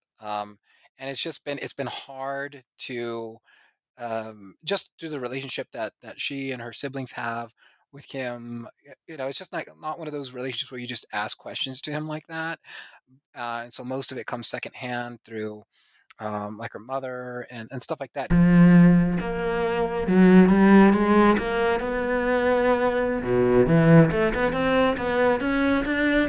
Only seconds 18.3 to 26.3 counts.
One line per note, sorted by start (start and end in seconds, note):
18.30 19.17 F3
19.20 20.07 A#3
20.07 20.49 F#3
20.49 20.93 G3
20.93 21.37 G#3
21.38 21.80 A#3
21.80 23.22 B3
23.22 23.66 B2
23.66 24.10 E3
24.11 24.33 A3
24.34 24.52 B3
24.52 24.96 C4
24.97 25.40 B3
25.40 25.84 C#4
25.85 26.29 D4